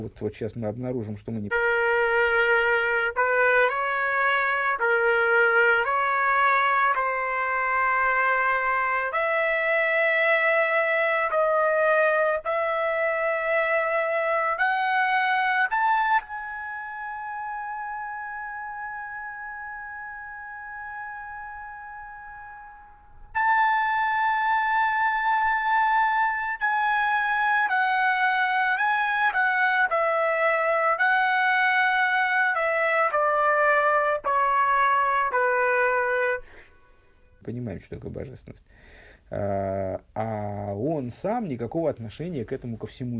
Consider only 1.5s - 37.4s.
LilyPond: \new Staff \with { instrumentName = "trumpet" } { \time 4/4 \tempo 4 = 55 ais'4. b'8 cis''4 ais'4 | cis''4 c''2 e''4~ | e''4 dis''4 e''2 | fis''4 a''8 gis''2~ gis''8~ |
gis''1 | a''2. gis''4 | fis''4 gis''8 fis''8 e''4 fis''4~ | fis''8 e''8 d''4 cis''4 b'4 | }